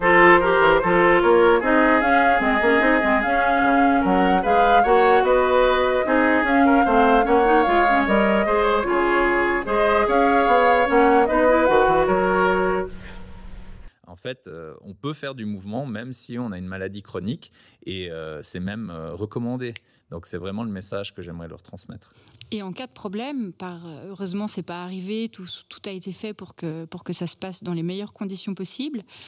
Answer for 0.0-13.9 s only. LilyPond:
<<
  \new Staff \with { instrumentName = "flute" } { \time 4/4 \tempo 4 = 149 c''2. cis''4 | dis''4 f''4 dis''2 | f''2 fis''4 f''4 | fis''4 dis''2. |
f''2 fis''4 f''4 | dis''4. cis''2~ cis''8 | dis''4 f''2 fis''4 | dis''4 fis''4 cis''2 | }
  \new Staff \with { instrumentName = "oboe" } { \time 4/4 a'4 ais'4 a'4 ais'4 | gis'1~ | gis'2 ais'4 b'4 | cis''4 b'2 gis'4~ |
gis'8 ais'8 c''4 cis''2~ | cis''4 c''4 gis'2 | c''4 cis''2. | b'2 ais'2 | }
  \new Staff \with { instrumentName = "clarinet" } { \time 4/4 f'4 g'4 f'2 | dis'4 cis'4 c'8 cis'8 dis'8 c'8 | cis'2. gis'4 | fis'2. dis'4 |
cis'4 c'4 cis'8 dis'8 f'8 cis'8 | ais'4 gis'4 f'2 | gis'2. cis'4 | dis'8 e'8 fis'2. | }
  \new Staff \with { instrumentName = "bassoon" } { \time 4/4 f4. e8 f4 ais4 | c'4 cis'4 gis8 ais8 c'8 gis8 | cis'4 cis4 fis4 gis4 | ais4 b2 c'4 |
cis'4 a4 ais4 gis4 | g4 gis4 cis2 | gis4 cis'4 b4 ais4 | b4 dis8 e8 fis2 | }
>>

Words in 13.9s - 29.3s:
En fait, on peut faire du mouvement même si on a une maladie chronique et c'est même recommandé. Donc c'est vraiment le message que j'aimerais leur transmettre. Et en cas de problème, par, heureusement c'est pas arrivé, tout, a été fait pour que, ça se passe dans les meilleures conditions possibles.